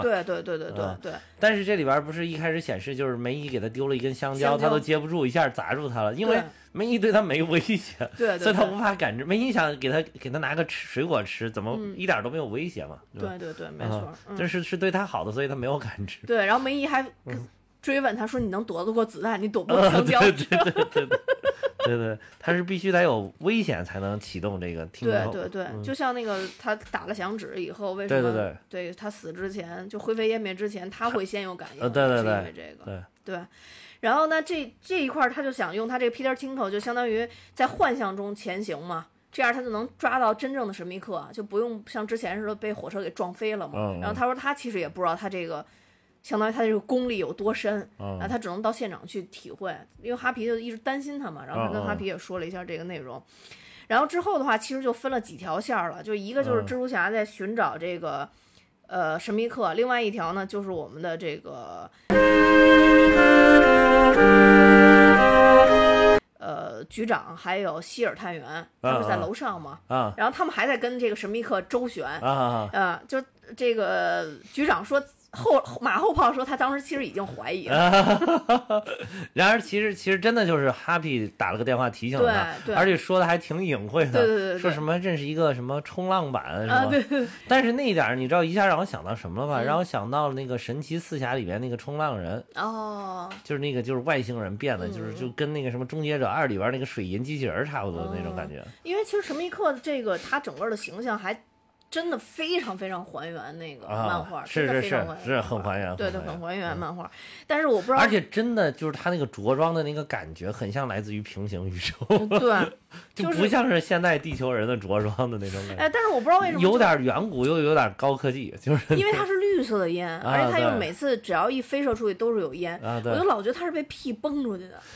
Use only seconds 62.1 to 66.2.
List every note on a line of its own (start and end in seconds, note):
62.10 64.13 G#3
62.10 63.13 D#4
62.10 64.15 C5
62.10 63.14 C5
63.13 63.63 D4
63.13 64.15 F4
63.63 64.14 C4
64.14 65.15 G3
64.14 65.16 D4
64.14 65.67 G4
64.14 65.16 A#4
65.15 66.17 C4
65.15 65.68 C4
65.15 66.18 D#5
65.67 66.18 D#4
65.67 66.18 G#4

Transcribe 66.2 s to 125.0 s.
呃局长还有希尔探员，他们在楼上嘛，然后他们还在跟这个神秘客周旋啊，就这个局长说。后马后炮说，他当时其实已经怀疑了。然而，其实其实真的就是哈皮打了个电话提醒他，而且说的还挺隐晦的，对对对，说什么认识一个什么冲浪板是吧？对。但是那一点你知道一下让我想到什么了吧？让我想到了那个神奇四侠里边那个冲浪人哦，就是那个就是外星人变的，就是就跟那个什么终结者二里边那个水银机器人差不多的那种感觉。因为其实神秘客这个他整个的形象还。真的非常非常还原那个漫画，是是是是很还原，对对，很还原漫画。但是我不知道，而且真的就是他那个着装的那个感觉，很像来自于平行宇宙。对就不像是现代地球人的着装的那种感觉。哎，但是我不知道为什么有点远古又有点高科技， 就是因为它是绿色的烟，而且它又每次只要一飞射出去都是有烟，我就老觉得它是被屁崩出去的，